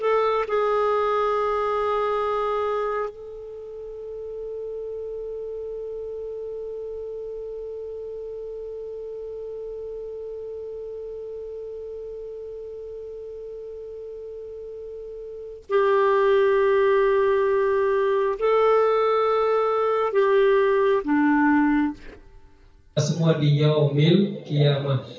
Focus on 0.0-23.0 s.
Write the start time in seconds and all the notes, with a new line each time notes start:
0.00 A4
0.48 G#4
3.09 A4
15.69 G4
18.39 A4
20.12 G4
21.04 D4